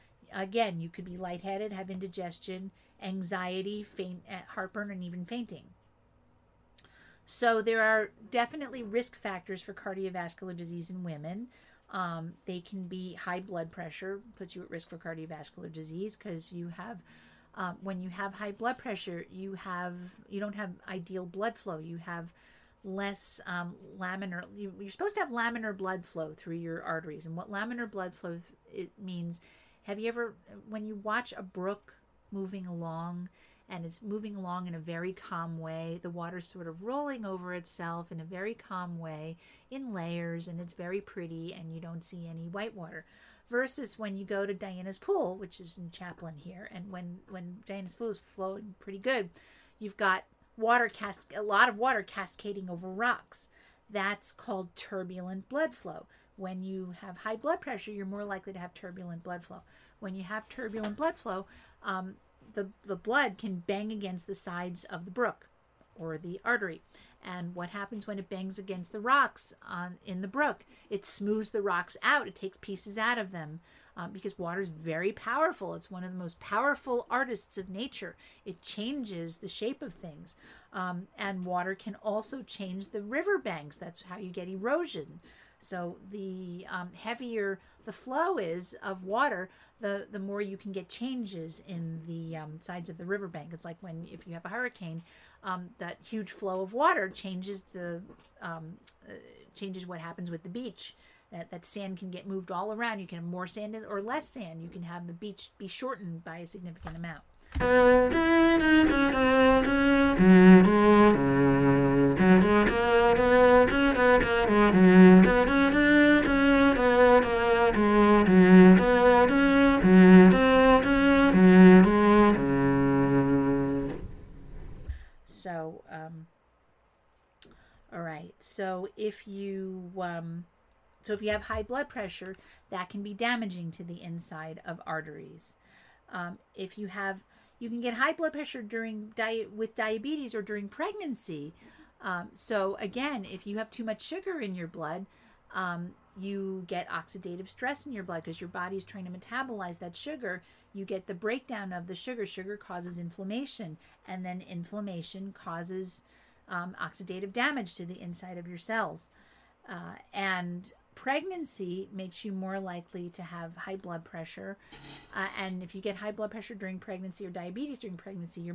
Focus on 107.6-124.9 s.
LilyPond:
\new Staff \with { instrumentName = "cello" } { \time 4/4 \tempo 4 = 118 b4 e'4 dis'8 cis'8 c'4 | cis'4 fis4 gis4 cis4~ | cis4 fis8 gis8 ais4 b4 | cis'8 b8 ais8 gis8 fis4 b8 cis'8 |
d'4 cis'4 b4 ais4 | gis4 fis4 b4 cis'4 | fis4 c'4 cis'4 fis4 | gis4 cis2. | }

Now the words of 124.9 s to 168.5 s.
So. Um, all right. So if you um, so if you have high blood pressure, that can be damaging to the inside of arteries. Um, if you have, you can get high blood pressure during diet with diabetes or during pregnancy. Um, so again, if you have too much sugar in your blood, um, you get oxidative stress in your blood because your body is trying to metabolize that sugar. You get the breakdown of the sugar. Sugar causes inflammation, and then inflammation causes um, oxidative damage to the inside of your cells. Uh, and pregnancy makes you more likely to have high blood pressure. Uh, and if you get high blood pressure during pregnancy or diabetes during pregnancy, you're